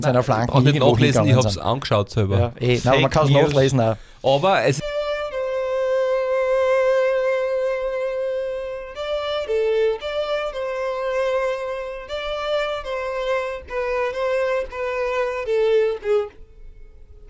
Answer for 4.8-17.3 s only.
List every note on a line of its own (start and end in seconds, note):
4.80 5.31 D5
5.31 8.95 C5
8.95 9.46 D5
9.46 9.99 A4
10.01 10.52 D5
10.52 12.08 C5
12.08 12.83 D5
12.83 13.62 C5
13.69 14.12 B4
14.12 14.65 C5
14.70 15.45 B4
15.45 15.97 A4
16.02 16.28 G#4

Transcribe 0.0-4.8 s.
seiner Flanken nicht nachlesen, ich habe es angeschaut selber. Ja, eh, nein, aber man kann es nachlesen auch. Aber es